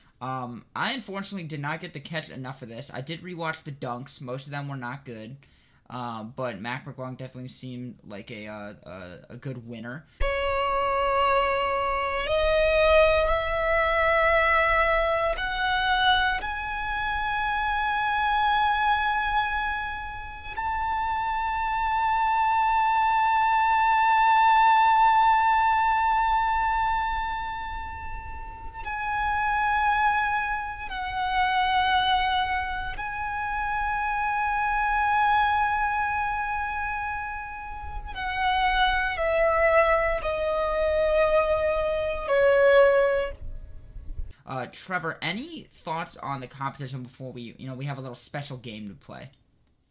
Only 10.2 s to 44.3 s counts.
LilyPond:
\new Staff \with { instrumentName = "violin" } { \time 4/4 \tempo 4 = 58 cis''2 dis''4 e''4~ | e''4 fis''4 gis''2~ | gis''2 a''2~ | a''1~ |
a''2 gis''2 | fis''2 gis''2~ | gis''2. fis''4 | e''4 dis''2 cis''4 | }